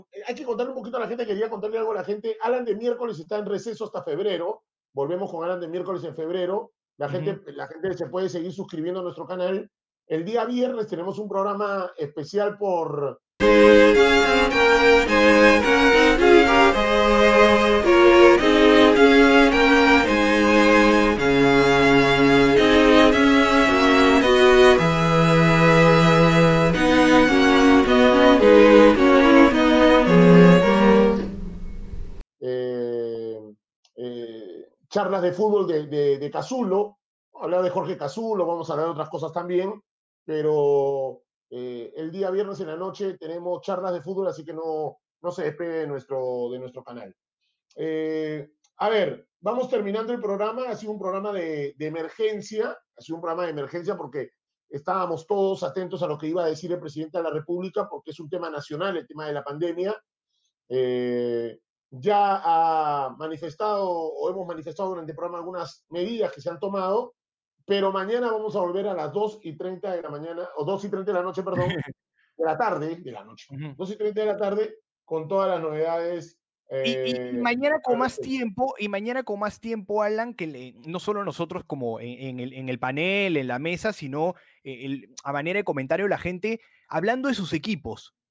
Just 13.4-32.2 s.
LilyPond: <<
  \new Staff \with { instrumentName = "violin" } { \time 4/4 \tempo 4 = 108 c''4 f''4 g''4 gis''4 | fis''4 f''4 dis''2 | cis''4 dis''4 f''4 g''4 | gis''2 f''2~ |
f''8 dis''4 e''2 dis''8~ | dis''8 e''2.~ e''8 | fis''2 dis''4 b'4 | cis''4 dis''4 cis''2 | }
  \new Staff \with { instrumentName = "violin" } { \time 4/4 gis'2 ais'4 c''4 | ais'4 gis'8 ais'8 c''2 | ais'4 gis'2 ais'4 | c''2 gis'2~ |
gis'2~ gis'8 fis'4 b'8~ | b'1~ | b'4 fis'2 gis'4 | fis'8 e'8 dis'4 gis'4 ais'4 | }
  \new Staff \with { instrumentName = "viola" } { \time 4/4 dis'4 cis'2 dis'4 | cis'8 dis'8 f'8 g'8 gis'2 | f'4 dis'4 cis'2 | dis'2 cis'2~ |
cis'8 dis'4 cis'2 fis'8~ | fis'8 gis'2.~ gis'8 | dis'4 cis'4 b8 cis'8 dis'4 | cis'4 b2 ais4 | }
  \new Staff \with { instrumentName = "cello" } { \time 4/4 gis4 cis'8 c'8 ais4 gis4 | ais8 c'8 cis'4 gis2 | ais4 c'4 cis'4 ais4 | gis2 cis2~ |
cis8 c'4 cis'4 ais4 b8~ | b8 e2.~ e8 | b4 ais4 b4 gis4 | ais4 b4 f4 g4 | }
>>